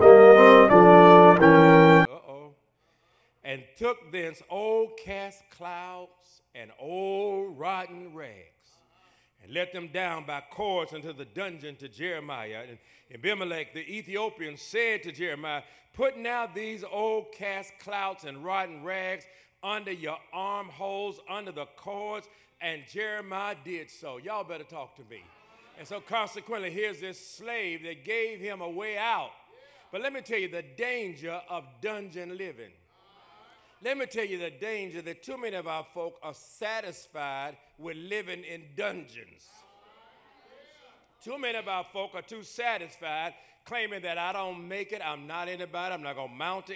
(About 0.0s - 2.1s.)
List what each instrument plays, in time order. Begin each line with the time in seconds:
0.00 tuba G3, trombone A#3, horn A#4, trumpet D#5
0.35 trombone C4
0.68 tuba F3, trombone D4, horn A4, trumpet D5
1.38 tuba E3, trombone C#4, horn A#4, trumpet G5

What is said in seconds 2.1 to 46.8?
Uh oh. And took thence old cast clouts and old rotten rags and let them down by cords into the dungeon to Jeremiah. And Abimelech the Ethiopian said to Jeremiah, Put now these old cast clouts and rotten rags under your armholes, under the cords. And Jeremiah did so. Y'all better talk to me. And so, consequently, here's this slave that gave him a way out But let me tell you the danger of dungeon living. Let me tell you the danger that too many of our folk are satisfied with living in dungeons. Too many of our folk are too satisfied claiming that I don't make it, I'm not anybody, I'm not going to mount to